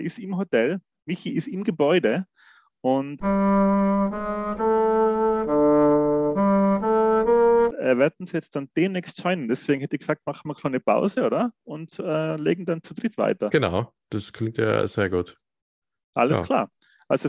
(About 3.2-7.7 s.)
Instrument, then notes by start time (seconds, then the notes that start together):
bassoon
3.22 G3
4.10 G#3
4.58 A3
5.46 D3
6.34 G3
6.80 A3
7.24 A#3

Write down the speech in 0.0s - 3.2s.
ist im Hotel, Michi ist im Gebäude und